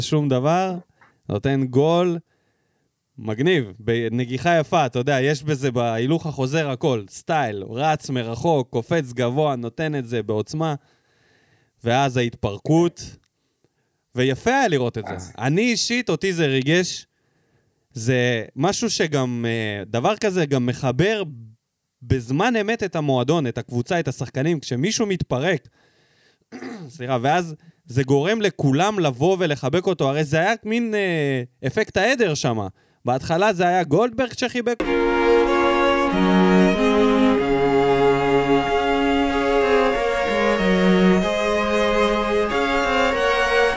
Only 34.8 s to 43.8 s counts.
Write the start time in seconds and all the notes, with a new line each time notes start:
34.80 A#3 C#4 F4 A#4
35.46 C#5
36.10 F#3 A#4 D#5
36.72 G#3 C4 G#4
37.38 C#3 C#4 F5
38.68 C#4
39.29 G#4 C#5
39.61 C4
39.94 A#3 A#4
40.28 G#3
40.57 F#3 D#5
41.21 G#3 G#4 C5
42.49 C#4 C#5 F5
42.83 C4
43.11 A#3 A#4 F#5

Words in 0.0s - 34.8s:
שום דבר, נותן גול. מגניב, בנגיחה יפה, אתה יודע, יש בזה בהילוך החוזר הכל, סטייל, רץ מרחוק, קופץ גבוה, נותן את זה בעוצמה, ואז ההתפרקות, ויפה היה לראות את זה. אני אישית, אותי זה ריגש, זה משהו שגם, אה, דבר כזה גם מחבר בזמן אמת את המועדון, את הקבוצה, את השחקנים, כשמישהו מתפרק, סליחה, ואז זה גורם לכולם לבוא ולחבק אותו, הרי זה היה מין אה, אפקט העדר שם. בהתחלה זה היה גולדברג שחיבק